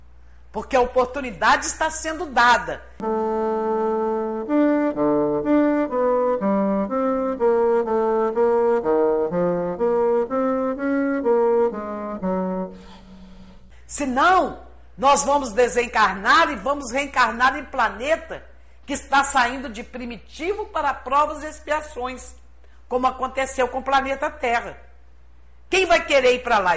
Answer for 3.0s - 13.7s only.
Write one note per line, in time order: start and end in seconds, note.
3.00 4.45 A3
4.47 4.94 D4
4.94 5.42 D3
5.43 5.89 D4
5.89 6.37 B3
6.40 6.88 G3
6.88 7.36 C4
7.39 7.84 A#3
7.84 8.32 A3
8.33 8.82 A#3
8.82 9.29 D#3
9.29 9.77 F3
9.77 10.26 A#3
10.29 10.76 C4
10.76 11.22 C#4
11.22 11.71 A#3
11.71 12.19 G#3
12.21 12.69 F#3